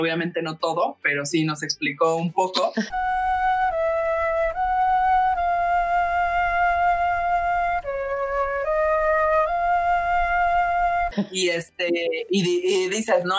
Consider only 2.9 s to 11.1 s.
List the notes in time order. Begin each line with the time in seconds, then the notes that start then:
2.90 F#5
3.70 E5
4.53 F#5
5.35 F5
7.84 C#5
8.64 D#5
9.46 F5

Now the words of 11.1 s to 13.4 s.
y este, y, dices, ¿no?